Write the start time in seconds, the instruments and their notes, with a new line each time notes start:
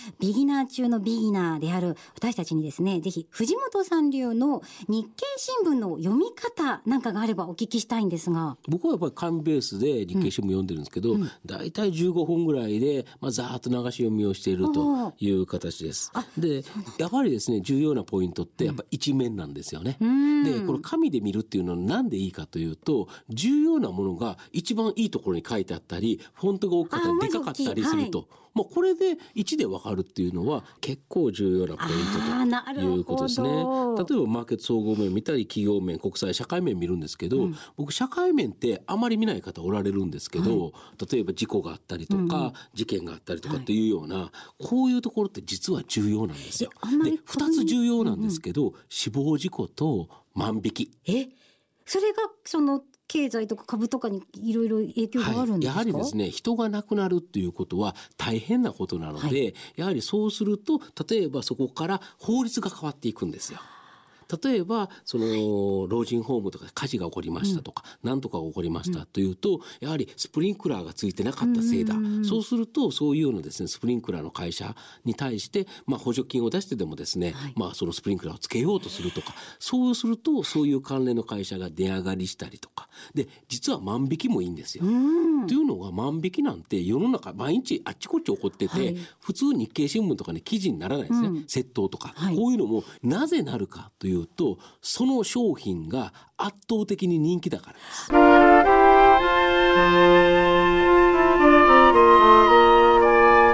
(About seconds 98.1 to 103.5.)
98.10 bassoon D4, clarinet F4, oboe A#4, flute F5
98.40 oboe A4
98.62 bassoon E4, clarinet G4, oboe C5, flute G5
99.18 clarinet F4, bassoon F4, flute A5
99.75 bassoon F3
100.85 bassoon F4
101.12 bassoon E4
101.38 bassoon D4, oboe D5
101.66 bassoon C4, flute A#5
101.92 bassoon A#3, oboe D#5, flute C6
102.18 bassoon A3
102.47 bassoon A#3, flute A#5
103.00 oboe D5, flute G#5